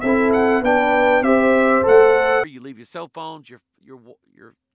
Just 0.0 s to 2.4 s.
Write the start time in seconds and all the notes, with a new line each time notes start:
0.00 C4 E4 A4 E5
0.32 F#5
0.61 B3 D4 B4 G5
1.22 C4 G4 C5 E5
1.82 A3 A4 F#5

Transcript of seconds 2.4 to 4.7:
You leave your cell phones, your your your